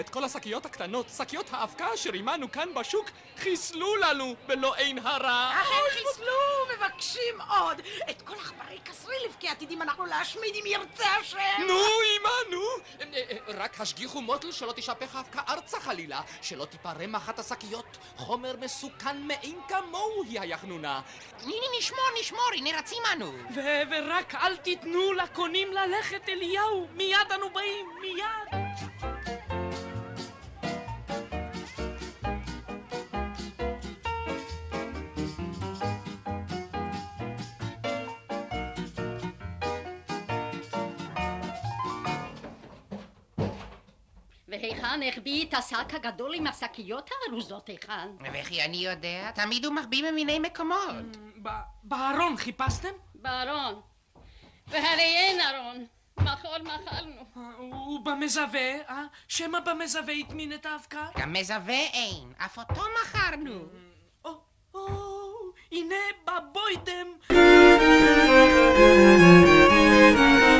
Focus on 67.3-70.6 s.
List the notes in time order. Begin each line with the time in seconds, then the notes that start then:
67.30 D4 F4 A#4 F5
67.78 D#4 G5
68.04 D4
68.26 C4 C5
68.51 A#3
68.75 G#3 F4 G#5
68.95 G3
69.19 F3 C#5
69.45 D#3 G5
69.69 G#3 D#4 G#5
69.90 C5
70.11 A#3 C#4 A#4 F#5
70.39 C4 D#4